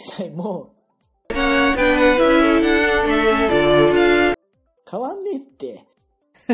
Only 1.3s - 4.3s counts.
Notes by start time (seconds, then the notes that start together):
1.30 A#3 C#4 C#5 F#5
1.74 B3 D4 B4 G5
1.97 F#5
2.17 C#4 E4 E5
2.41 A4
2.61 D4 F#5
2.82 D4
3.05 A3 E5
3.29 C#4
3.49 D3 F4 D5
3.90 D4 F5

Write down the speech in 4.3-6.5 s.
変わんねえって。